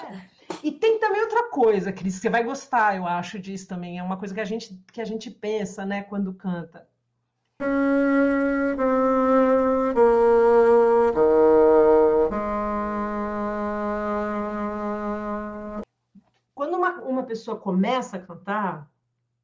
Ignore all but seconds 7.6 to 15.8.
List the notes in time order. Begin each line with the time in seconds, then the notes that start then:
7.60 C#4
8.77 C4
9.95 A#3
11.14 D#3
12.30 G#3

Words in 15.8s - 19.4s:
Quando uma, uma pessoa começa a cantar,